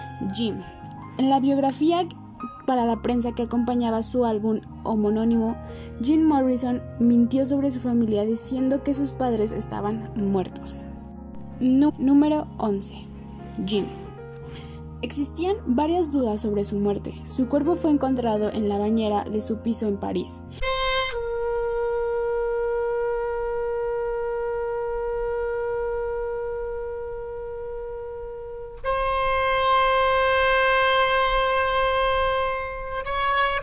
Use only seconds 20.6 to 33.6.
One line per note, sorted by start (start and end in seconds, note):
20.62 21.13 C5
21.13 28.77 A#4
28.84 33.04 C5
33.04 33.61 C#5